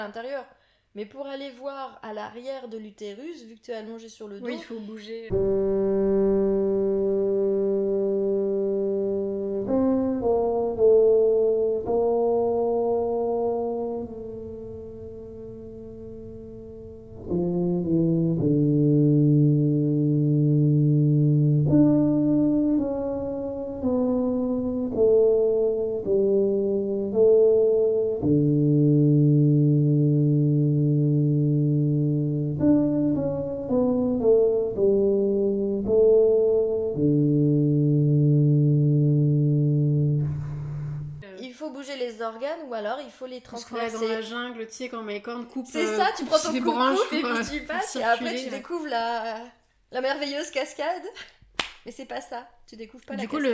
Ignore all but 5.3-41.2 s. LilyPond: \new Staff \with { instrumentName = "tuba" } { \time 4/4 \tempo 4 = 55 g1 | c'8 ais8 a4 ais2 | a2. f8 e8 | d2. d'4 |
cis'4 b4 a4 g4 | a4 d2.~ | d4 d'8 cis'8 b8 a8 g4 | a4 d2. | }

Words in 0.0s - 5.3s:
l'intérieur. Mais pour aller voir à l'arrière de l'utérus, vu que tu es allongé sur le dos, Oui, il faut bouger.